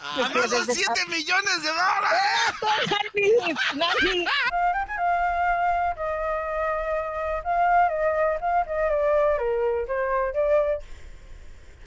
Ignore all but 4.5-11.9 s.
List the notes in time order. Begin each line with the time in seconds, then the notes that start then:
4.50 F5
4.73 G5
4.88 G#5
4.97 F5
5.95 D#5
7.44 F5
7.89 D#5
8.40 F5
8.66 D#5
8.89 D5
9.38 A#4
9.87 C5
10.33 D5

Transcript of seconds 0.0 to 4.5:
Ah, que no, son desde- 7 millones de dólares. ¡Eso, Nani!